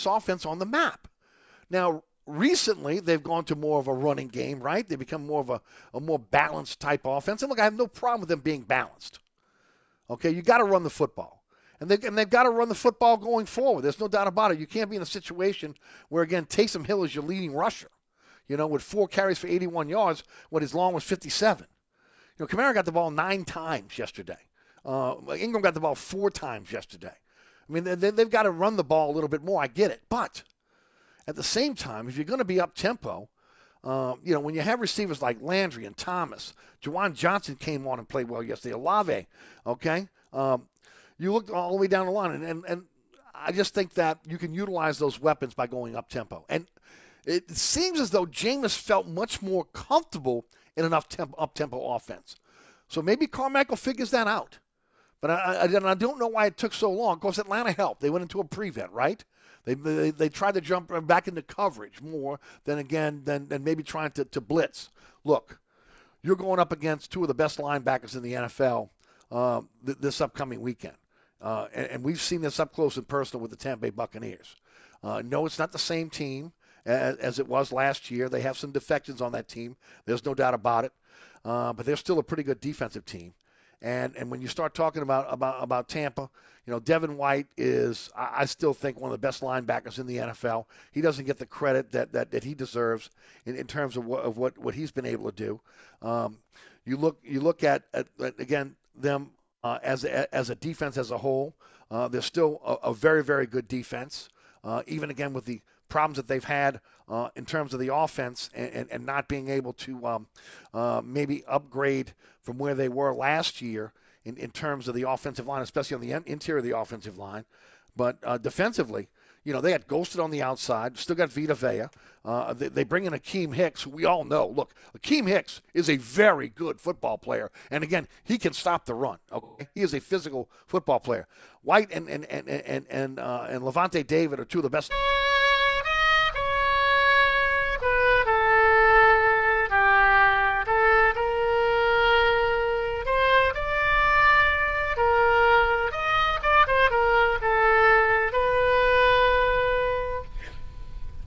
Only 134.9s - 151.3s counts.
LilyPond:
\new Staff \with { instrumentName = "oboe" } { \time 4/4 \tempo 4 = 125 cis''2 dis''4 cis''4~ | cis''2 b'4 a'4~ | a'2 g'2 | a'4 ais'2.~ |
ais'4 c''4 d''2~ | d''4 ais'2 dis''4 | d''8 c''8 ais'4 a'2 | b'1 | }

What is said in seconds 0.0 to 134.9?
offense on the map. Now, recently, they've gone to more of a running game, right? They become more of a, a more balanced type offense. And look, I have no problem with them being balanced. Okay, you got to run the football. And, they, and they've got to run the football going forward. There's no doubt about it. You can't be in a situation where, again, Taysom Hill is your leading rusher, you know, with four carries for 81 yards when his long was 57. You know, Kamara got the ball nine times yesterday. Uh, Ingram got the ball four times yesterday. I mean, they, they've got to run the ball a little bit more. I get it. But at the same time, if you're going to be up tempo, uh, you know, when you have receivers like Landry and Thomas, Juwan Johnson came on and played well yesterday. Olave, okay? Um, you look all the way down the line, and, and, and I just think that you can utilize those weapons by going up tempo. And it seems as though Jameis felt much more comfortable in an up tempo offense. So maybe Carmichael figures that out. But I, I, I, don't know why it took so long. Of course, Atlanta helped. They went into a prevent, right? They, they, they tried to jump back into coverage more than again than, than maybe trying to, to blitz. Look, you're going up against two of the best linebackers in the NFL uh, th- this upcoming weekend. Uh, and, and, we've seen this up close and personal with the Tampa Bay Buccaneers. Uh, no, it's not the same team as, as, it was last year. They have some defections on that team. There's no doubt about it. Uh, but they're still a pretty good defensive team. And and when you start talking about about about Tampa, you know Devin White is I, I still think one of the best linebackers in the NFL. He doesn't get the credit that that, that he deserves in, in terms of what of what, what he's been able to do. Um, you look you look at, at, at again them uh, as, a, as a defense as a whole. Uh, they're still a, a, very, very good defense, uh, even again with the problems that they've had uh, in terms of the offense and, and, and not being able to um, uh, maybe upgrade from where they were last year in, in terms of the offensive line, especially on the interior of the offensive line. But uh, defensively, you know, they got ghosted on the outside, still got Vita Vea. Uh, they, they, bring in Akiem Hicks, who we all know. Look, Akiem Hicks is a very good football player. And again, he can stop the run. Okay? He is a physical football player. White and and and and and, uh, and Lavonte David are two of the best